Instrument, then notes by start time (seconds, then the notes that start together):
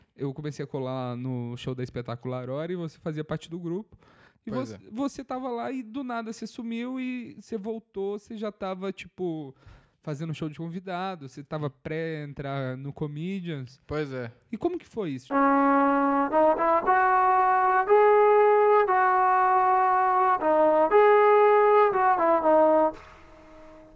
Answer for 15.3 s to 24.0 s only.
trombone
15.30 C#4
16.31 D#4
16.57 E4
16.86 F#4
17.87 G#4
18.87 F#4
20.40 D#4
20.90 G#4
21.92 F#4
22.18 E4
22.42 D#4